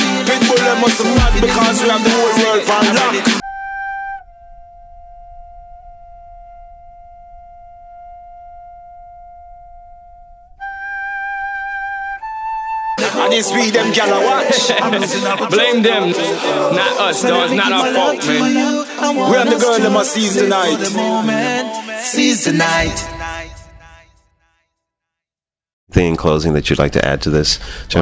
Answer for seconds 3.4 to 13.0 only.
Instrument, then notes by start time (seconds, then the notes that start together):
flute
3.40 G5
4.19 F5
10.59 G5
12.20 A5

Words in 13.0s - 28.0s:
And it's we them gal a watch. Blame them, not us, dog. It's not our fault, man. We and the girl them must seize the night. Seize the night. Thing in closing that you'd like to add to this, Jim?